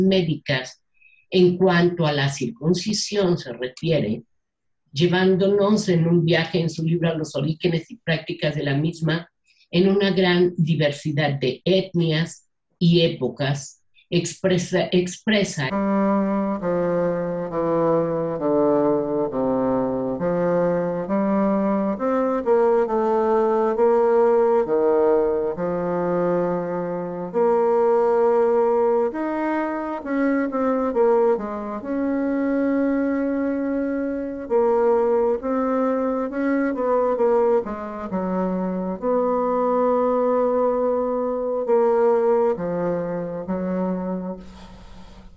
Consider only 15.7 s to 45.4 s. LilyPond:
\new Staff \with { instrumentName = "bassoon" } { \time 4/4 \tempo 4 = 67 g4 f4 e4 d4 | c4 f4 g4 c'8 ais8 | a4 ais4 dis4 f4~ | f4 ais2 dis'4 |
cis'8 c'8 ais8 gis8 cis'2~ | cis'4 ais4 c'4 cis'8 b8 | ais8 gis8 fis4 b2~ | b4 ais4 f4 fis4 | }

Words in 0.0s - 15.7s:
médicas en cuanto a la circuncisión se refiere, llevándonos en un viaje en su libro a los orígenes y prácticas de la misma en una gran diversidad de etnias y épocas, expresa,